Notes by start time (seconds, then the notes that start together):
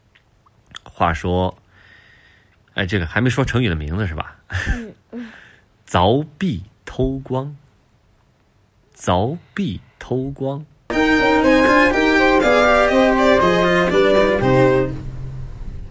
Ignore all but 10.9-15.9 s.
10.90 D#4 A#4 G5
11.19 C#4
11.43 C4 C5 G#5
11.67 D4 F4
11.90 D#4 G4 A#4 G5
12.18 C5
12.40 B3 G#4 D5 F5
12.64 G4
12.87 C4 C5 D#5
13.18 D5
13.40 F3 G#4 D#5
13.63 F4
13.89 G3 D4 B4 D5
14.19 D#4
14.28 F4
14.38 C3 D#4 G4 C5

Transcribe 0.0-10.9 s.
话说，哎，这个还没说成语的名字是吧？嗯嗯，凿壁偷光。凿壁偷光。